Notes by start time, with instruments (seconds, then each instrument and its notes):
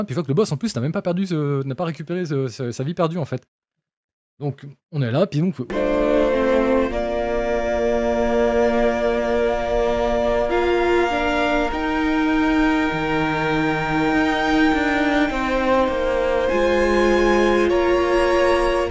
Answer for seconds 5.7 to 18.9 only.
5.70 cello A3, viola D4, violin F4 C5
6.31 viola C4
6.90 cello A#3, viola A#3, violin D5
10.49 viola F4, violin A#4 F5
11.10 viola D4
11.70 cello D#4, viola D#4, violin G5
12.92 cello D#3
14.12 cello D#4
14.73 cello D4
15.29 cello C4, violin C5
15.88 cello A#3
16.48 cello G#3, viola F4, violin G#5
17.68 cello A#3, violin C#5 A#5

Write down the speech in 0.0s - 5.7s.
Puis je vois que le boss, en plus, n'a même pas perdu, ce- n'a pas récupéré ce- ce- sa vie perdue, en fait. Donc, on est là, puis donc,